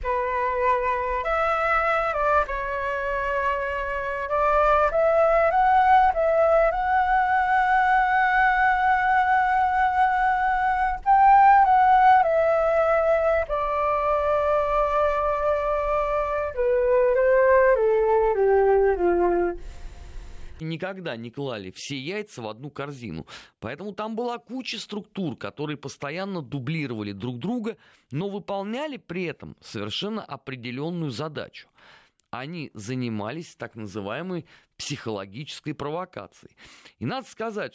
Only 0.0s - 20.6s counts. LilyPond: \new Staff \with { instrumentName = "flute" } { \time 4/4 \tempo 4 = 98 b'2 e''4. d''8 | cis''2. d''4 | e''4 fis''4 e''4 fis''4~ | fis''1~ |
fis''2 g''4 fis''4 | e''2 d''2~ | d''2. b'4 | c''4 a'4 g'4 f'4 | }